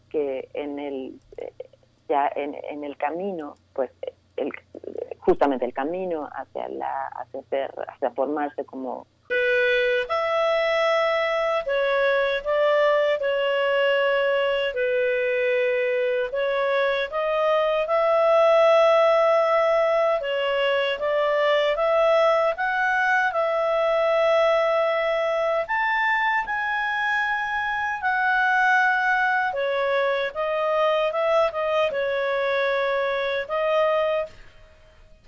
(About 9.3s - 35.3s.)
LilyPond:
\new Staff \with { instrumentName = "clarinet" } { \time 4/4 \tempo 4 = 77 b'4 e''2 cis''4 | d''4 cis''2 b'4~ | b'4 cis''4 dis''4 e''4~ | e''2 cis''4 d''4 |
e''4 fis''4 e''2~ | e''4 a''4 gis''2 | fis''2 cis''4 dis''4 | e''8 dis''8 cis''2 dis''4 | }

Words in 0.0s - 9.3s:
que en el, eh, ya en, el camino, pues el, justamente el camino hacia la hacia ser, hacia formarse como,